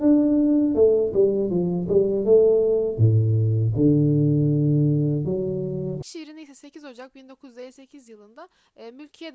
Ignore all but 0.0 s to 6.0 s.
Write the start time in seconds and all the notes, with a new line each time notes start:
0.00 D4
0.75 A3
1.13 G3
1.50 F3
1.88 G3
2.24 A3
2.97 A2
3.75 D3
5.25 F#3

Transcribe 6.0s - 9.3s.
şiirini ise 8 Ocak 1958 yılında e, Mülkiye